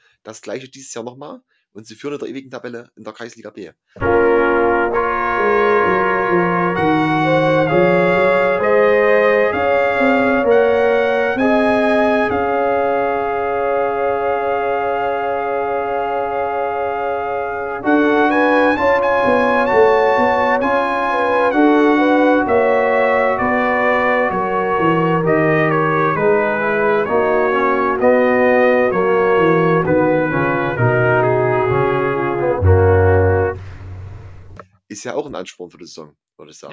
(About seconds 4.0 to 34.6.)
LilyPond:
<<
  \new Staff \with { instrumentName = "trumpet" } { \time 4/4 \tempo 4 = 65 ais'4 cis''2 fis''4 | f''4 dis''4 f''4 fis''4 | gis''4 f''2.~ | f''2. fis''8 gis''8 |
a''16 gis''8. a''4 gis''4 fis''4 | e''4 d''4 cis''4 dis''8 cis''8 | b'4 cis''4 dis''4 cis''4 | b'4 ais'8 gis'4. fis'4 | }
  \new Staff \with { instrumentName = "horn" } { \time 4/4 f'4 ais'2~ ais'8 c''8 | cis''4 c''4 cis''2 | dis''4 cis''2.~ | cis''2. a'8 b'8 |
cis''2~ cis''8 b'8 a'8 b'8 | cis''4 b'4 ais'2 | gis'4 fis'2.~ | fis'8 f'8 fis'4. f'8 cis'4 | }
  \new Staff \with { instrumentName = "trombone" } { \time 4/4 cis'4 f'2 fis'4 | gis'2. ais'4 | gis'1~ | gis'2. fis'4 |
f'4 fis'4 f'4 fis'4~ | fis'2. g'4 | dis'8 e'8 dis'8 cis'8 b4 ais4 | b8 cis'8 dis'4 cis'8. b16 ais4 | }
  \new Staff \with { instrumentName = "tuba" } { \time 4/4 ais4. gis8 fis8 f8 dis4 | f8 fis8 gis4 cis'8 c'8 ais4 | c'4 cis'2.~ | cis'2. d'4 |
cis'8 b8 a8 b8 cis'4 d'4 | ais4 b4 fis8 e8 dis4 | gis4 ais4 b4 fis8 e8 | dis8 cis8 b,4 cis4 fis,4 | }
>>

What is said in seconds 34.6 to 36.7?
Ist ja auch ein Ansporn für die Saison, würde ich sagen.